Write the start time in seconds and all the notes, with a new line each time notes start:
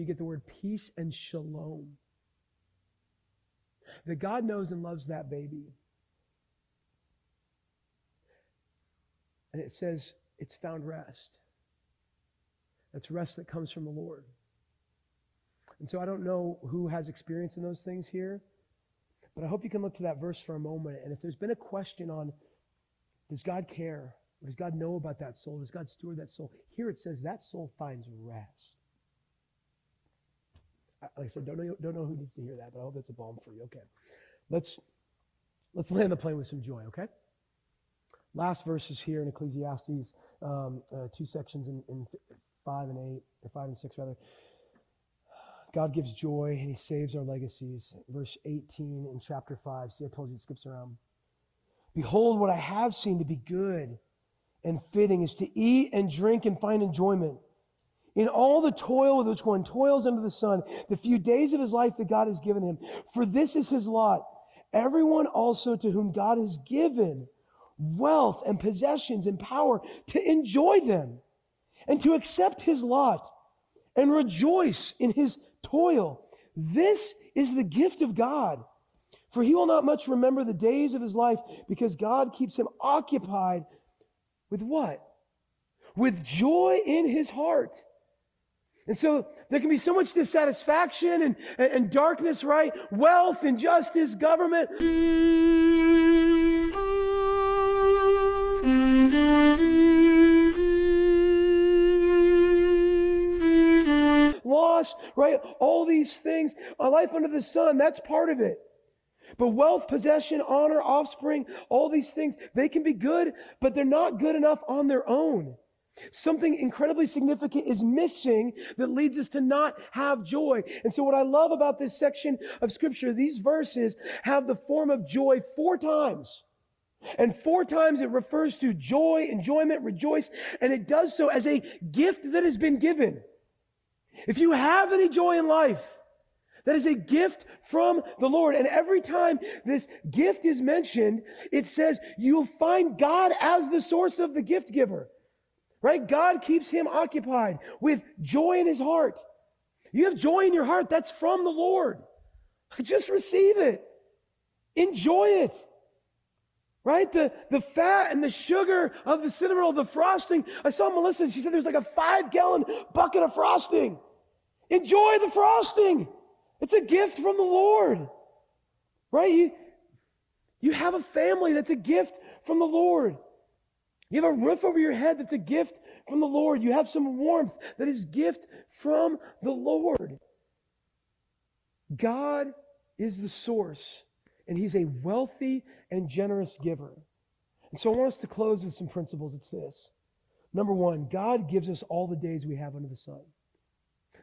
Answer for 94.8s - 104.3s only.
94.80 E4
96.74 G4
98.63 C4
99.11 D4
99.57 E4
100.54 F4
103.40 E4
103.85 D4